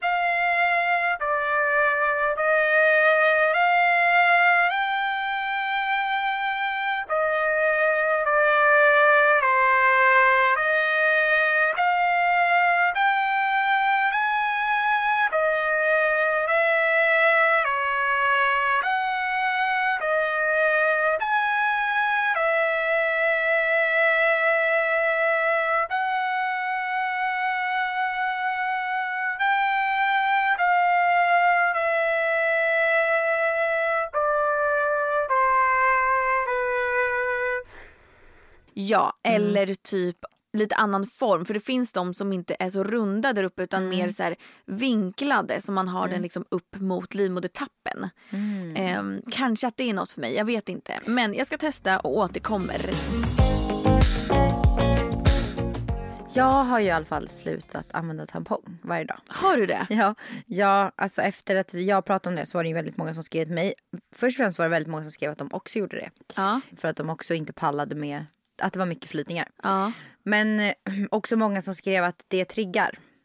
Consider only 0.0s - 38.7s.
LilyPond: \new Staff \with { instrumentName = "trumpet" } { \time 4/4 \tempo 4 = 51 f''4 d''4 dis''4 f''4 | g''2 dis''4 d''4 | c''4 dis''4 f''4 g''4 | gis''4 dis''4 e''4 cis''4 |
fis''4 dis''4 gis''4 e''4~ | e''2 fis''2~ | fis''4 g''4 f''4 e''4~ | e''4 d''4 c''4 b'4 | }